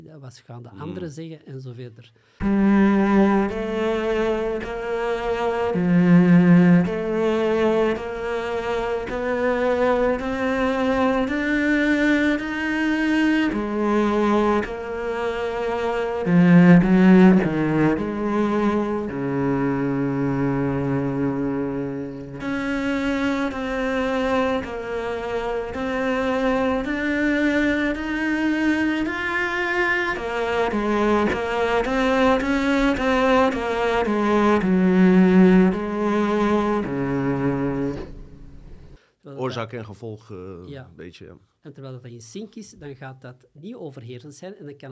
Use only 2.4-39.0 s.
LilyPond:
\new Staff \with { instrumentName = "cello" } { \time 4/4 \tempo 4 = 54 g4 a4 ais4 f4 | a4 ais4 b4 c'4 | d'4 dis'4 gis4 ais4~ | ais8 f8 fis8 dis8 gis4 cis4~ |
cis2 cis'4 c'4 | ais4 c'4 d'4 dis'4 | f'4 ais8 gis8 ais8 c'8 cis'8 c'8 | ais8 gis8 fis4 gis4 cis4 | }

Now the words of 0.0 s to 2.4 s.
dat was gaan de hmm. anderen zeggen en zo verder.